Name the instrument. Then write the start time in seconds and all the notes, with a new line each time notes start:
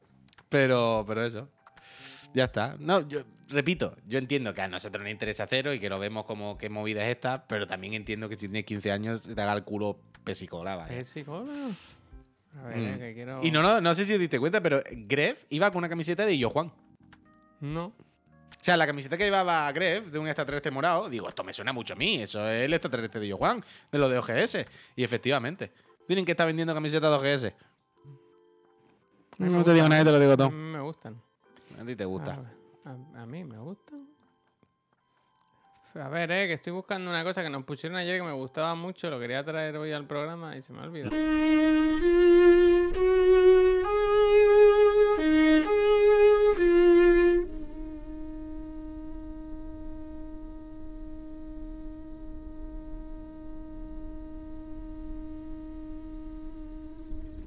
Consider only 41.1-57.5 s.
viola
41.11 D#4
42.00 F4
42.94 F#4
43.84 G#4
45.17 D#4
45.65 G#4
46.57 F4
47.43 D#4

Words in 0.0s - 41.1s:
Pero, pero eso. Ya está. No, yo repito, yo entiendo que a nosotros nos interesa cero y que lo vemos como qué movida es esta, pero también entiendo que si tienes 15 años te haga el culo pesicola. ¿Es psicólogo? A ver, Mm. que quiero. Y no, no, no sé si os diste cuenta, pero Gref iba con una camiseta de Yo Juan. No. O sea, la camiseta que llevaba Gref de un extraterrestre morado, digo, esto me suena mucho a mí, eso es el extraterrestre de Yo Juan, de lo de OGS. Y efectivamente, tienen que estar vendiendo camisetas de OGS. A mí me No te digo nada, te lo digo A todo. mí me gustan. A ti te gusta. A, a- a mí me gustan. A ver, eh, que estoy buscando una cosa que nos pusieron ayer que me gustaba mucho, lo quería traer hoy al programa y se me ha olvidado.